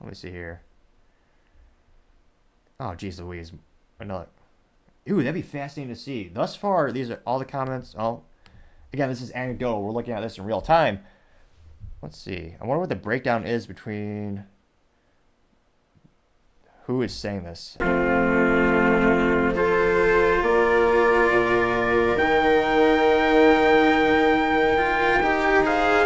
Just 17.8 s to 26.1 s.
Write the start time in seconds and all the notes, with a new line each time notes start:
17.80 F3 A3 C4 F4
19.54 F4 A4 C5
20.42 A#3 A#4 D5
21.30 A#2
22.14 D#3 D#4 G5
24.77 F4
25.21 D#4 G4
25.63 G#4 C5 F5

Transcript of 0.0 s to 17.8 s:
Let me see here. Oh, jeez Louise. Another. Ooh, that'd be fascinating to see. Thus far, these are all the comments. Oh, again, this is anecdotal. We're looking at this in real time. Let's see. I wonder what the breakdown is between who is saying this.